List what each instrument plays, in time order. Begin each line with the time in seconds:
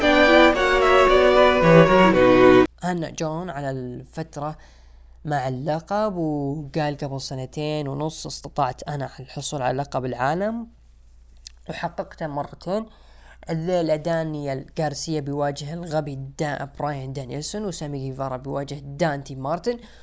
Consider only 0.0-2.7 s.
0.00 cello B3, viola D4, violin D5 G5
0.27 viola E4
0.53 cello A#3, viola F#4, violin C#5 F#5
0.81 violin E5
1.08 cello B3, violin D5
1.35 violin B4
1.61 cello E3, viola G4, violin C#5
1.86 cello F#3, viola F#4, violin A#4
2.03 viola E4
2.11 cello B2, viola D#4, violin F#4 B4